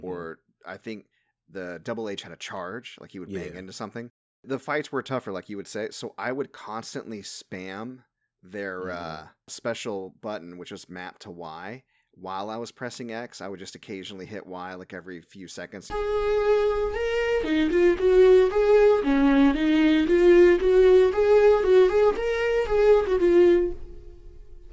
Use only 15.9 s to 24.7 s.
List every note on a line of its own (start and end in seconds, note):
15.90 16.94 G#4
16.94 17.43 A#4
17.43 17.70 D#4
17.70 17.96 F4
17.98 18.50 F#4
18.50 19.02 G#4
19.03 19.54 C#4
19.54 20.06 D#4
20.07 20.59 F4
20.60 21.12 F#4
21.12 21.63 G#4
21.63 21.89 F#4
21.89 22.15 G#4
22.16 22.66 A#4
22.66 23.05 G#4
23.06 23.19 F#4
23.19 23.71 F4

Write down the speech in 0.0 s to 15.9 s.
or I think the Double H had a charge, like he would bang Yeah. into something. The fights were tougher, like you would say. So I would constantly spam their Mhm. uh, special button, which was mapped to Y. While I was pressing X, I would just occasionally hit Y like every few seconds.